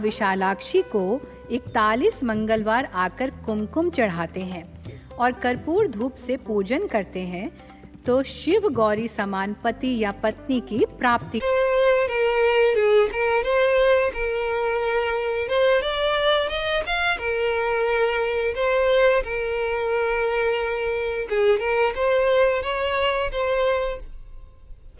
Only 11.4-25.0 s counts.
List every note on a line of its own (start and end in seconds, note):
11.40 12.08 C5
12.08 12.75 A#4
12.75 13.09 G#4
13.12 13.43 A#4
13.43 14.11 C5
14.13 15.48 A#4
15.48 15.82 C5
15.82 16.49 D5
16.49 16.83 D#5
16.86 17.17 F5
17.17 18.54 A#4
18.55 19.23 C5
19.23 21.27 A#4
21.29 21.59 G#4
21.59 21.93 A#4
21.95 22.62 C5
22.62 23.30 C#5
23.31 23.99 C5